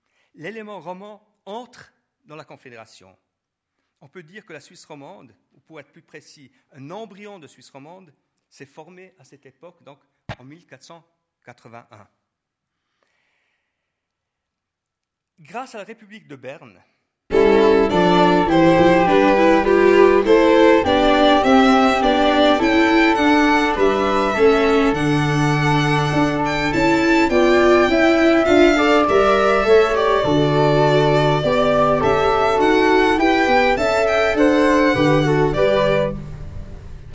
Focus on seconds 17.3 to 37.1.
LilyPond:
<<
  \new Staff \with { instrumentName = "violin" } { \time 4/4 \tempo 4 = 102 a'4 d''4 c''4 b'4 | g'4 c''4 d''4 e''4 | d''4 g''4 fis''4 e''4~ | e''4 fis''2~ fis''8 g''8 |
a''4 g''2 f''4 | e''4. d''2~ d''8~ | d''4 e''4 fis''4 g''4 | a''8 g''8 fis''2 d''4 | }
  \new Staff \with { instrumentName = "flute" } { \time 4/4 e'4 a'4 g'2 | b'4 a'4 g'2~ | g'4 a'2 b'4 | a'1~ |
a'4 d''4 e''4. d''8~ | d''4 cis''4 a'2 | d''4 a'2 g'4 | e''4 c''4 b'8 a'8 b'4 | }
  \new Staff \with { instrumentName = "viola" } { \time 4/4 cis'4 d'4 e'4 d'8 e'8 | f'4 e'4 d'4 c'4 | d'4 e'4 d'2 | cis'4 d'2. |
e'4 f'4 e'4 f'8 a'8 | ais'4 a'8 g'8 fis'2 | g'2 fis'4 b'4 | a'2 g'8 fis'8 g'4 | }
  \new Staff \with { instrumentName = "tuba" } { \time 4/4 g4 f4 e8 f8 g4~ | g4 a4 b4 c'4 | b4 cis'4 d'4 g4 | a4 d2 d'4 |
cis'4 b4 cis'4 d'4 | g4 a4 d2 | b4 cis'4 dis'4 e'8 b8 | cis'4 d'4 d4 g4 | }
>>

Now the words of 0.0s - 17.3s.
l'élément roman entre dans la Confédération. On peut dire que la Suisse romande, ou pour être plus précis, un embryon de Suisse romande, s'est formé à cette époque, donc en 1481. Grâce à la République de Berne,